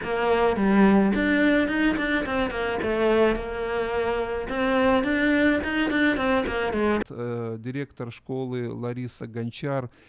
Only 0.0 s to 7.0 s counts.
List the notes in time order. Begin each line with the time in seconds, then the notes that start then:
0.03 A#3
0.56 G3
1.14 D4
1.67 D#4
1.97 D4
2.25 C4
2.50 A#3
2.82 A3
3.35 A#3
4.48 C4
5.03 D4
5.63 D#4
5.90 D4
6.16 C4
6.46 A#3
6.72 G#3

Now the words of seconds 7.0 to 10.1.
Э, директор школы Лариса Гончар